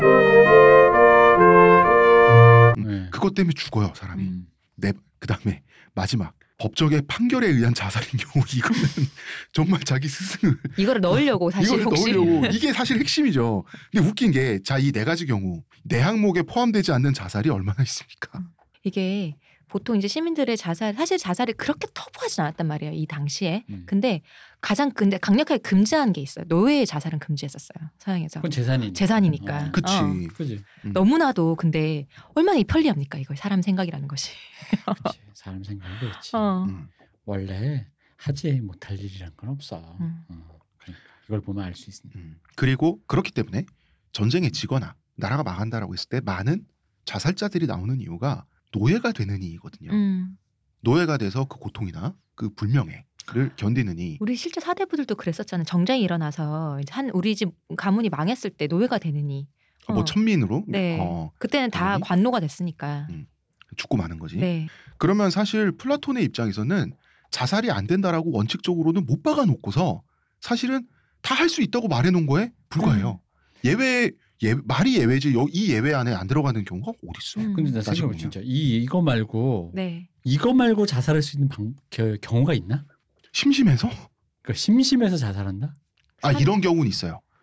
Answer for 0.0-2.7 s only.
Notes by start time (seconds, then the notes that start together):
0.00 G3 C4 A#4 D#5
0.27 A#3
0.45 A3 F4 C5
0.91 A#3 A#4 D5
1.35 F3 A4 C5
1.83 A#3 A#4 D5
2.27 A#2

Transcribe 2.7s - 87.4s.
음, 네. 그것 때문에 죽어요 사람이. 음. 네, 그다음에 마지막 법적의 판결에 의한 자살인 경우 이거는 정말 자기 스승을 이거를 넣으려고 사실 혹시 넣으려고 이게 사실 핵심이죠. 근데 웃긴 게 자 이 네 가지 경우 내 항목에 포함되지 않는 자살이 얼마나 있습니까? 이게 보통 이제 시민들의 자살 사실 자살이 그렇게 터부하진 않았단 말이에요 이 당시에 음. 근데 가장 근데 강력하게 금지한 게 있어요 노예의 자살은 금지했었어요 서양에서 그건 재산이 재산이니까. 어. 그치. 어. 그지. 너무나도 근데 얼마나 이 편리합니까 이거 사람 생각이라는 것이 그치. 사람 생각이 그렇지. 어. 음. 원래 하지 못할 일이란 건 없어. 음. 어, 그러니까 이걸 보면 알 수 있습니다. 음. 그리고 그렇기 때문에 전쟁에 지거나 나라가 망한다라고 했을 때 많은 자살자들이 나오는 이유가 노예가 되는 이거든요. 음. 노예가 돼서 그 고통이나 그 불명예 를 견디느니 우리 실제 사대부들도 그랬었잖아요. 정쟁이 일어나서 한 우리 집 가문이 망했을 때 노예가 되느니. 어. 뭐 천민으로 네. 어, 그때는 다 되느니? 관노가 됐으니까. 음. 죽고 마는 거지. 네. 그러면 사실 플라톤의 입장에서는 자살이 안 된다라고 원칙적으로는 못 박아놓고서 사실은 다 할 수 있다고 말해놓은 거에 불과해요. 예외 예 말이 예외지 여- 이 예외 안에 안 들어가는 경우가 어딨어? 음. 근데 나 생각해. 진짜 이 이거 말고 네. 이거 말고 자살할 수 있는 방, 겨- 경우가 있나? 심심해서? 그러니까 심심해서 자살한다? 아 이런 경우는 있어요.